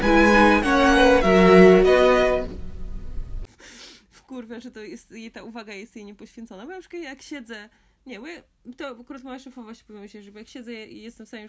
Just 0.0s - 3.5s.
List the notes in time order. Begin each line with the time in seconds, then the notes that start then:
0.00 G#3 E4 B4 G#5
0.32 D#4
0.62 A#3 C#4 C#5 F#5
0.95 B4
1.21 F#3 F#4 A#4 E5
1.83 B3 B4 D#5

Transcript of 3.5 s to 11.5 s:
wkurwia, że to jest, jej ta uwaga jest jej niepoświęcona. Bo na przykład jak siedzę, nie, bo ja, to akurat moja szefowa się powiem się, że jak siedzę i jestem w stanie na